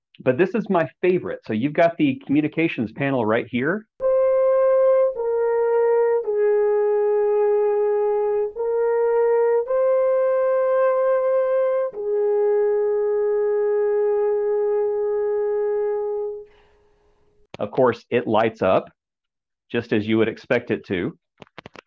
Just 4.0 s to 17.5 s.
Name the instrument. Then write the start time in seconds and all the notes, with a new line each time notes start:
horn
4.00 C5
5.15 A#4
6.23 G#4
8.55 A#4
9.66 C5
11.93 G#4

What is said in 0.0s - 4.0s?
but this is my favorite. So you've got the communications panel right here.